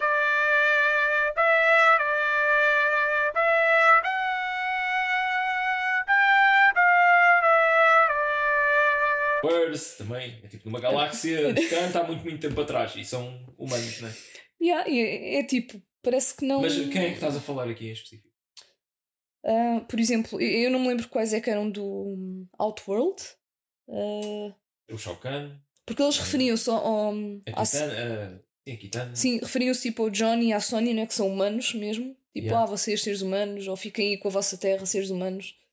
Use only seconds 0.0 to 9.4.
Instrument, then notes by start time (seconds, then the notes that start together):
trumpet
0.00 D5
1.36 E5
1.98 D5
3.34 E5
4.03 F#5
6.06 G5
6.75 F5
7.42 E5
8.08 D5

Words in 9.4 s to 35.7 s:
Wars também. É tipo numa galáxia distante há muito, muito tempo atrás. E são humanos, não é? Yeah, é, é tipo, parece que não. Mas quem é que estás a falar aqui em específico? Ah, por exemplo, eu não me lembro quais é que eram do hum, Outworld. Ah, O Shao Kahn, porque eles referiam-se ao. ao- a Kitana, a, sim, a Kitana. Sim, referiam-se tipo ao Johnny e à Sony, né, que são humanos mesmo. Tipo, Yeah. ah, vocês seres humanos, ou fiquem aí com a vossa terra, seres humanos.